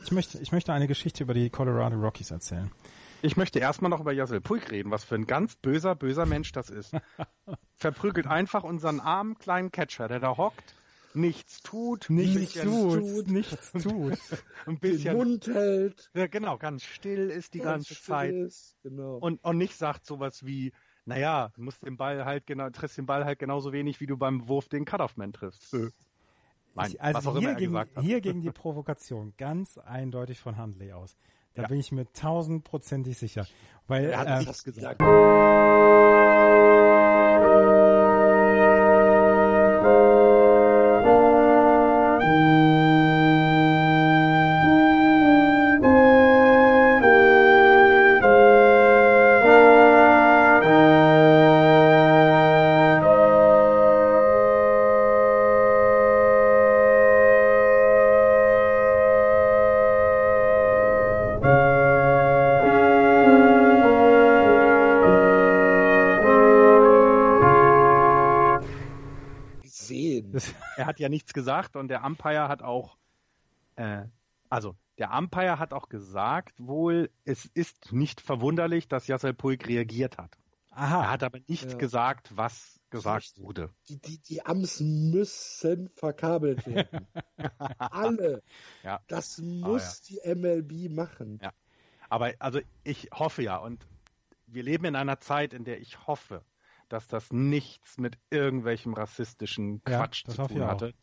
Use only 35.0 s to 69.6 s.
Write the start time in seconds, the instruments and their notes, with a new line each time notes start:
35.00 tuba G#3, trombone D#4, horn G#4, trumpet C5
37.41 tuba G3, horn A#4, trumpet D#5
39.81 tuba G#3, horn C5, trumpet F5
41.01 tuba A#3, trombone D4, horn A#4
42.19 tuba D#3, trombone D#4, trumpet G5
44.62 tuba D#4
45.20 tuba D4
45.81 tuba C4, horn C5, trumpet G#5
47.00 tuba A#3, horn G4, trumpet G5
48.21 tuba G#3, horn C5, trumpet F5
49.41 tuba A#3, trombone D4, horn A#4
50.61 tuba D#3, trombone D#4, trumpet G5
53.01 tuba G#3, horn C5, trumpet D#5
54.23 trombone G#4
61.41 tuba C#3, horn C#5, trumpet F5
62.60 trombone C#4, tuba C#4, horn G#4
63.22 tuba C4
63.81 tuba A#3, horn A#4
64.41 tuba G#3
65.01 tuba F#3, trumpet D#5
66.19 tuba G#3, trombone C4, horn G#4
66.82 trumpet C#5
67.41 tuba C#3, trombone F4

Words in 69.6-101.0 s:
gesehen. er hat ja nichts gesagt und der Umpire hat auch, äh, also der Umpire hat auch gesagt, wohl, es ist nicht verwunderlich, dass Yassel Puig reagiert hat. Aha. Er hat aber nicht ja. gesagt, was gesagt wurde. Die, die, die Amts müssen verkabelt werden. Alle. Ja. Das muss ja. die MLB machen. Ja. Aber also ich hoffe ja und wir leben in einer Zeit, in der ich hoffe, dass das nichts mit irgendwelchem rassistischen Quatsch zu tun hatte.